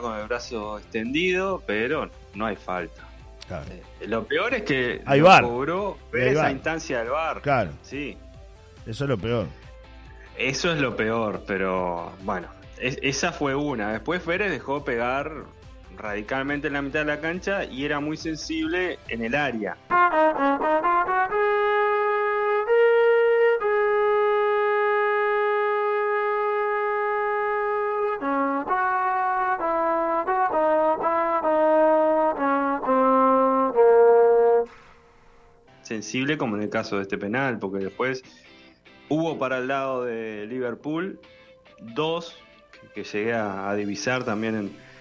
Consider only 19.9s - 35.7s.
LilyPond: \new Staff \with { instrumentName = "trombone" } { \time 4/4 \tempo 4 = 130 f'8 dis'8 cis'8 dis'8 f'8 fis'8 gis'4~ | gis'2 ais'2 | gis'1~ | gis'1~ |
gis'2 cis'4 fis'4~ | fis'4 e'4. fis'8 dis'4 | e'4 dis'2 cis'4 | c'2 ais2 | }